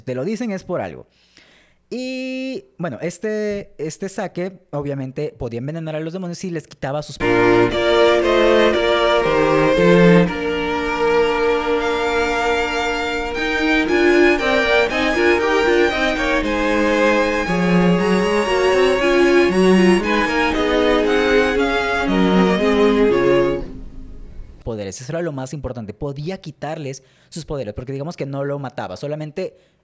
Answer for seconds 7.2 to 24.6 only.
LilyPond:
<<
  \new Staff \with { instrumentName = "violin" } { \time 4/4 \tempo 4 = 117 ais'4 d''4 dis''4 d''4 | c''2 ais'2~ | ais'4 f''2. | g''4 gis''4 g''4 gis''4 |
g''2 gis''2~ | gis''4 ais''2 gis''4 | ais''4 gis''4 dis''4 fis''4 | f''4 dis''2 cis''4 | }
  \new Staff \with { instrumentName = "violin" } { \time 4/4 f'4 ais'4 c''4 ais'4~ | ais'4 a'4 ais'2~ | ais'1~ | ais'2 d''4 dis''8 ais'8~ |
ais'4 dis''8 cis''8 c''2 | cis''1~ | cis''4 b'8 ais'8 gis'2~ | gis'4 ais'4 gis'2 | }
  \new Staff \with { instrumentName = "viola" } { \time 4/4 d'4 f'2. | g'4 f'8 dis'8 d'2~ | d'1 | dis'4 f'4 ais'4 dis'8 f'8 |
g'8 f'8 dis'2. | gis'2 fis'4 f'4 | fis'8 f'8 dis'2. | cis'4. c'16 ais16 c'4 f'4 | }
  \new Staff \with { instrumentName = "cello" } { \time 4/4 ais,4 ais4 a4 ais4 | dis4 f4 ais2~ | ais1 | dis'4 d'4 c'8 ais8 c'8 d'8 |
dis'8 d'8 c'8 ais8 gis2 | f4 fis8 gis8 ais8 c'8 cis'4 | fis4 gis8 ais8 b4 c'4 | cis'4 fis4 gis4 cis4 | }
>>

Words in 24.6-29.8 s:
poderes. Eso era lo más importante. Podía quitarles sus poderes, porque digamos que no lo mataba, solamente